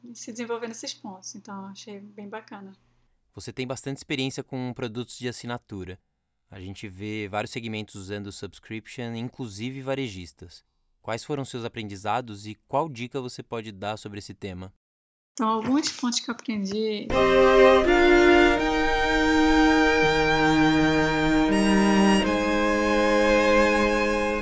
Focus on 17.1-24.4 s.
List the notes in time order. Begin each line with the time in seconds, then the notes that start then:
17.10 C4 G4 C5 D#5
17.84 D4 F4 A#4 F5
18.54 D#4 G5
20.02 D#3
21.47 G3 A#5
22.22 G#3 C5 G#5